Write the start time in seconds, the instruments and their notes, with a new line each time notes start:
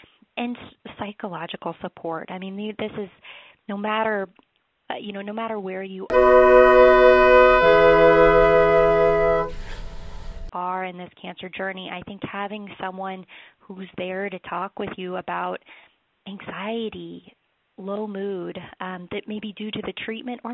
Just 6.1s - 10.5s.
6.10 bassoon B3, clarinet F#4, oboe B4, flute D#5
7.60 bassoon E3, clarinet G#4, flute E5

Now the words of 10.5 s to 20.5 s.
are in this cancer journey, I think having someone who's there to talk with you about anxiety, low mood um, that may be due to the treatment or